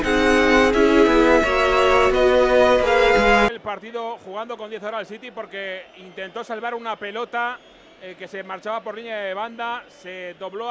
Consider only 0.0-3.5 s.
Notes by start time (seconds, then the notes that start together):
0.00 C4 D#4 G#4 F#5
0.73 C#4 E4 E5
1.06 B3
1.42 A#3 F#4 C#5
2.10 B3 B4 D#5
2.79 A#3 G#4
2.86 F5
3.16 G#3